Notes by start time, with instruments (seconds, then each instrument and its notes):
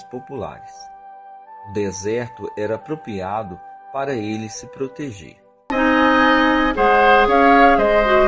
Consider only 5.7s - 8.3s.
5.70 bassoon C4, clarinet D#4, oboe D#5, flute G#5
6.74 bassoon G#3, clarinet G#4, oboe C5, flute F#5
7.27 bassoon C#4, oboe C#5, flute F5
7.77 bassoon G#3, oboe C5, flute D#5
8.05 clarinet F#4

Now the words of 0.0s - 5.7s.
populares. O deserto era apropriado para ele se proteger,